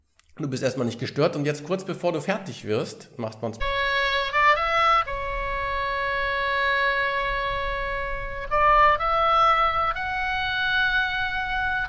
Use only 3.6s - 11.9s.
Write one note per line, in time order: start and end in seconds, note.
3.60 4.32 C#5
4.32 4.55 D5
4.55 5.04 E5
5.06 8.47 C#5
8.50 8.99 D5
8.99 9.94 E5
9.94 11.88 F#5